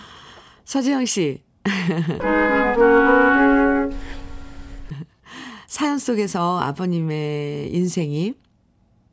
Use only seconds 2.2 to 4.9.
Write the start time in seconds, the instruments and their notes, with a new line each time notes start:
2.20 bassoon G#3, clarinet D#4, oboe G#4, flute B4
2.48 clarinet C#4
2.62 clarinet B3
2.74 bassoon A#3, clarinet C#4, oboe F#4, flute A#4
3.04 bassoon B3
3.33 bassoon C#4, flute G#4